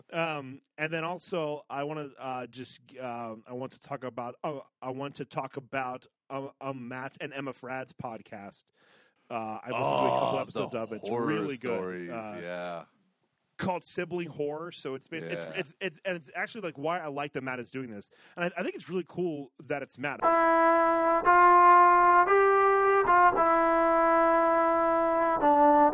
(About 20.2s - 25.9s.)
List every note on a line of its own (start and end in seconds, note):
20.22 21.25 E4
21.25 22.27 F4
22.27 23.05 G4
23.06 23.32 F4
23.36 25.40 E4
25.40 25.92 D4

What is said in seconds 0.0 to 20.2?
Um, and then also, I want to uh, just um, I want to talk about uh, I want to talk about um, um, Matt and Emma Fradd's podcast. Uh, I listened to a couple Oh, episodes of it. It's really stories, good. Uh, yeah. Called sibling horror. So it's bas- Yeah. it's it's it's and it's actually like why I like that Matt is doing this, and I, I think it's really cool that it's Matt.